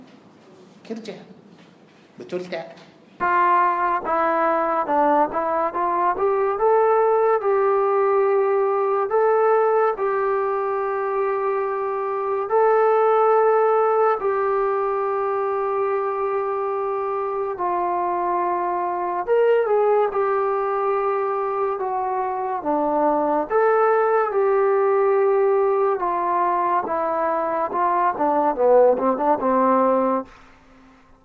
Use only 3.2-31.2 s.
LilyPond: \new Staff \with { instrumentName = "trombone" } { \time 4/4 \tempo 4 = 71 f'4 e'4 d'8 e'8 f'8 g'8 | a'4 g'2 a'4 | g'2. a'4~ | a'4 g'2.~ |
g'4 f'2 ais'8 gis'8 | g'2 fis'4 d'4 | a'4 g'2 f'4 | e'4 f'8 d'8 b8 c'16 d'16 c'4 | }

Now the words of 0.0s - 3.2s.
kerja betul tak